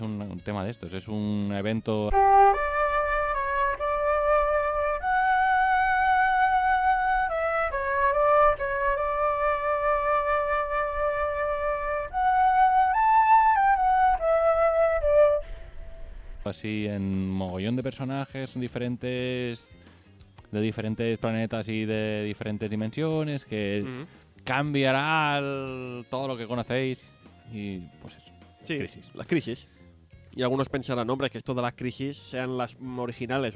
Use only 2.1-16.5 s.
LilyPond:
\new Staff \with { instrumentName = "flute" } { \time 4/4 \tempo 4 = 144 g'4 d''2 cis''4 | d''2. fis''4~ | fis''1~ | fis''8 e''4 cis''4 d''4 cis''8~ |
cis''8 d''2.~ d''8~ | d''1 | fis''2 a''4. g''8 | fis''4 e''2 d''4 | }